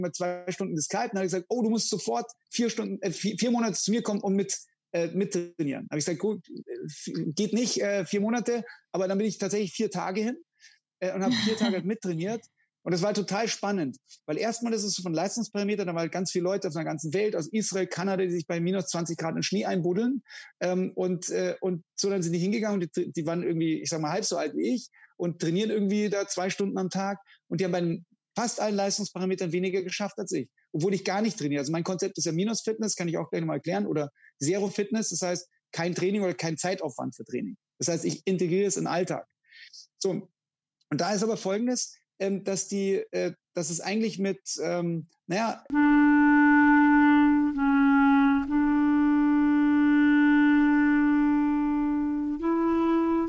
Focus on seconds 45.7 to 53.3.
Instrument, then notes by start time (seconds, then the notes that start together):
clarinet
45.70 D4
47.53 C#4
48.47 D4
52.39 E4